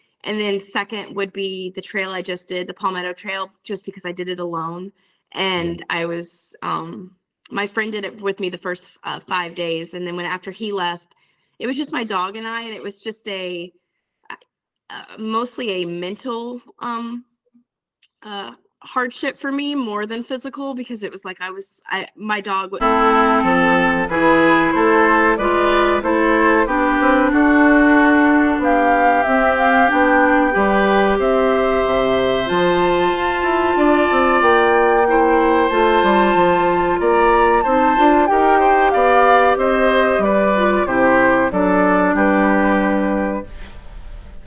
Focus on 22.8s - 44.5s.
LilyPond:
<<
  \new Staff \with { instrumentName = "flute" } { \time 4/4 \tempo 4 = 93 a'2 b'4 c''4 | d''4 c''4 b'4 a'4~ | a'4 f''4 e''8 f''8 g''4~ | g''4 e''2 a''4~ |
a''2 g''2 | a''2 ais''4 a''4 | g''4 f''4 dis''4 d''4 | c''4 d''4 b'2 | }
  \new Staff \with { instrumentName = "oboe" } { \time 4/4 e'4 a'4 gis'4 a'4 | b'4 a'4 g'4 fis'4~ | fis'4 g'2. | b'4 c''2.~ |
c''4 d''2 c''4~ | c''2 d''4 c''4 | ais'8 c''8 d''4 c''4 b'4 | g'4 a'4 g'2 | }
  \new Staff \with { instrumentName = "clarinet" } { \time 4/4 c'2 e'2 | f'4 e'4 d'2~ | d'2 c'4 d'4 | g'2. f'4~ |
f'2. e'4 | f'2. dis'8 f'8 | g'2.~ g'8 f'8 | e'4 d'2. | }
  \new Staff \with { instrumentName = "bassoon" } { \time 4/4 a4 f4 e4 a4 | gis4 a4 b8 c'8 d'4~ | d'4 b4 c'4 b4 | g4 c'4 c4 f4 |
f'8 e'8 d'8 c'8 ais2 | a8 g8 f4 ais4 c'8 d'8 | dis'4 b4 c'4 g4 | c4 fis4 g2 | }
>>